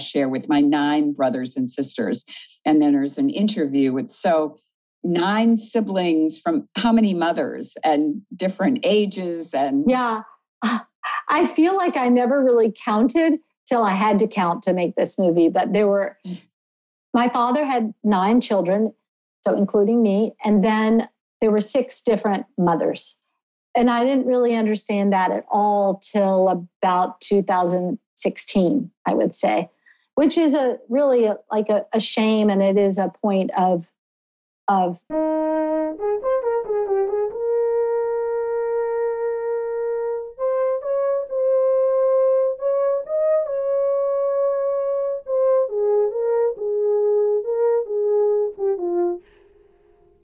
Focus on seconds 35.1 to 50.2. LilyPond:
\new Staff \with { instrumentName = "horn" } { \time 4/4 \tempo 4 = 136 dis'2 gis'8 c''8 ais'8 gis'8 | g'8 gis'8 ais'2.~ | ais'1 | c''4 cis''4 c''2~ |
c''4 cis''4 dis''4 cis''4~ | cis''2. c''4 | gis'4 ais'4 gis'2 | ais'4 gis'4. g'8 f'4 | }